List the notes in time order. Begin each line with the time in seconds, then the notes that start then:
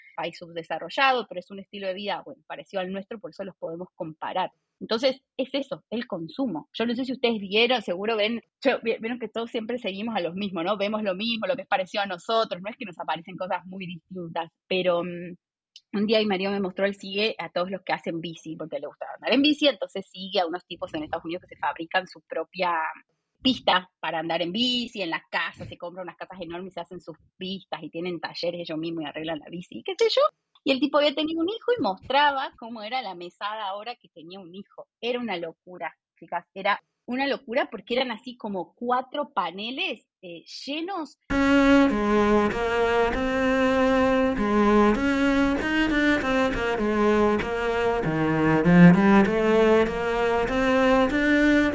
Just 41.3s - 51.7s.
41.30 C#4
41.90 G#3
42.51 A#3
43.13 C4
44.37 G#3
44.95 C#4
45.61 D#4
45.90 D4
46.21 C4
46.53 A#3
46.78 G#3
47.42 A#3
48.04 D#3
48.64 F3
48.94 G3
49.25 A3
49.86 A#3
50.48 C4
51.10 D4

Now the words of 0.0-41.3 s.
País subdesarrollado, pero es un estilo de vida, bueno, parecido al nuestro, por eso los podemos comparar. Entonces, es eso, el consumo. Yo no sé si ustedes vieron, seguro ven, vieron que todos siempre seguimos a los mismos, ¿no? Vemos lo mismo, lo que es parecido a nosotros, no es que nos aparecen cosas muy distintas, pero mm, un día y Mario me mostró, él sigue a todos los que hacen bici, porque le gusta andar en bici, entonces sigue a unos tipos en Estados Unidos que se fabrican su propia pista para andar en bici, en las casas, se compran unas casas enormes y se hacen sus pistas y tienen talleres ellos mismos y arreglan la bici, qué sé yo. Y el tipo había tenido un hijo y mostraba cómo era la mesada ahora que tenía un hijo. Era una locura, chicas, era una locura porque eran así como cuatro paneles eh, llenos